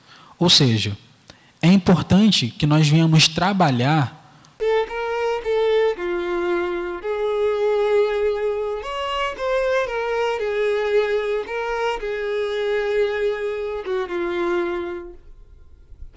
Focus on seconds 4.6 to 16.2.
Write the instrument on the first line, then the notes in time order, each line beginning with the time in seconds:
violin
4.60 A4
4.88 A#4
5.43 A4
5.97 F4
7.01 G#4
8.82 C#5
9.37 C5
9.87 A#4
10.39 G#4
11.47 A#4
12.00 G#4
13.85 F#4
14.08 F4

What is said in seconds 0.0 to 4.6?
Ou seja, é importante que nós venhamos trabalhar